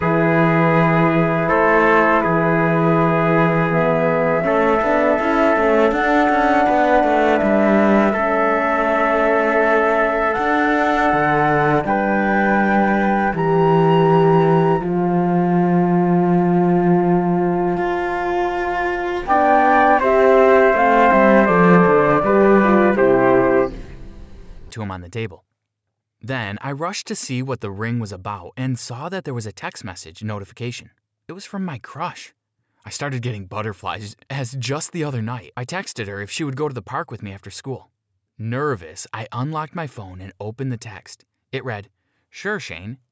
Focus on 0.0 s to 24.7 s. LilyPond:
<<
  \new Staff \with { instrumentName = "flute" } { \time 4/4 \tempo 4 = 81 b'2 c''4 b'4~ | b'4 e''2. | fis''2 e''2~ | e''2 fis''2 |
g''2 ais''2 | a''1~ | a''2 g''4 e''4 | f''8 e''8 d''2 c''4 | }
  \new Staff \with { instrumentName = "trumpet" } { \time 4/4 gis'2 a'4 gis'4~ | gis'2 a'2~ | a'4 b'2 a'4~ | a'1 |
b'2 c''2~ | c''1~ | c''2 d''4 c''4~ | c''2 b'4 g'4 | }
  \new Staff \with { instrumentName = "horn" } { \time 4/4 e'1~ | e'4 b4 cis'8 d'8 e'8 cis'8 | d'2. cis'4~ | cis'2 d'2~ |
d'2 g'2 | f'1~ | f'2 d'4 g'4 | c'4 a'4 g'8 f'8 e'4 | }
  \new Staff \with { instrumentName = "cello" } { \time 4/4 e2 a4 e4~ | e2 a8 b8 cis'8 a8 | d'8 cis'8 b8 a8 g4 a4~ | a2 d'4 d4 |
g2 e2 | f1 | f'2 b4 c'4 | a8 g8 f8 d8 g4 c4 | }
>>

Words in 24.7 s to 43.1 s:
to him on the table. Then I rushed to see what the ring was about and saw that there was a text message notification. It was from my crush. I started getting butterflies as just the other night I texted her if she would go to the park with me after school. Nervous, I unlocked my phone and opened the text. It read, Sure, Shane,